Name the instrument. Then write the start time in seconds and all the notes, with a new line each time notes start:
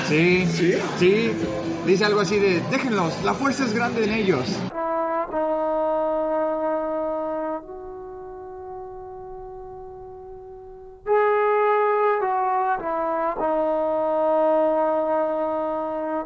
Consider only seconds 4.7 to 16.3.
trombone
4.70 E4
5.31 D#4
7.62 F#4
11.06 G#4
12.21 F#4
12.79 E4
13.39 D#4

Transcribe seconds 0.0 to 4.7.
Sí, ¿Sí? sí. Dice algo así de, déjenlos, la fuerza es grande en ellos.